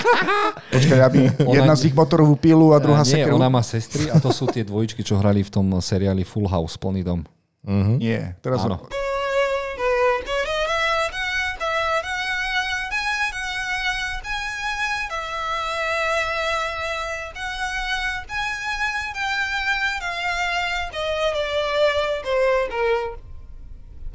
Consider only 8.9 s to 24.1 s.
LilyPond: \new Staff \with { instrumentName = "violin" } { \time 4/4 \tempo 4 = 135 cis''2 b'4 cis''8 dis''8 | e''4 fis''4 e''4 fis''4~ | fis''4 gis''4 fis''2 | gis''2 e''2~ |
e''2. fis''4~ | fis''4 gis''2 g''4~ | g''4 f''2 dis''4 | d''2 c''4 ais'4 | }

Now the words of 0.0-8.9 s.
Počkaj, aby Ona- jedna z nich motorovú pilu a druhá Nie, sekeru. ona má sestry a to sú tie dvojičky, čo hrali v tom seriáli Full House, plný dom. Nie, teraz Áno.